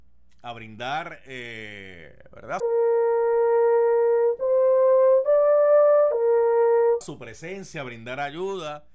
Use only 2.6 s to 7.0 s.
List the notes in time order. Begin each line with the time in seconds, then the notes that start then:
2.60 A#4
4.39 C5
5.24 D5
6.11 A#4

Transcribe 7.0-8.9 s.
Su presencia, a brindar ayuda.